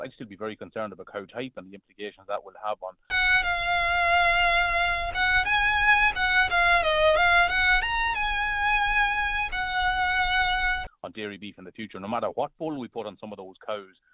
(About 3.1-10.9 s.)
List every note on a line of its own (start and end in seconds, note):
3.10 3.43 F#5
3.43 5.11 F5
5.14 5.45 F#5
5.45 6.12 G#5
6.15 6.49 F#5
6.50 6.82 F5
6.82 7.16 D#5
7.16 7.48 F5
7.48 7.82 F#5
7.82 8.14 A#5
8.14 9.49 G#5
9.52 10.87 F#5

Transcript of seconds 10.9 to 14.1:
on dairy beef in the future. No matter what bull we put on some of those cows,